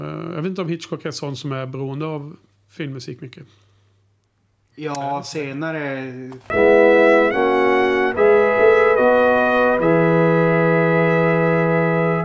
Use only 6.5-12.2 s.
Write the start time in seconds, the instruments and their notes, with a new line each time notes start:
6.50 tuba G#3, trombone B3, horn E4, trumpet E5
7.30 tuba A#3, trombone C#4, horn F#4, trumpet F#5
8.13 tuba G#3, trombone G#4, horn B4, trumpet E5
8.58 tuba A3
8.96 tuba B3, trombone F#4, trumpet D#5
9.79 tuba E3, trombone G#4, trumpet E5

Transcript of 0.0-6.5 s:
jag vet inte om Hitchcock är sån som är beroende av filmmusik mycket. Ja, senare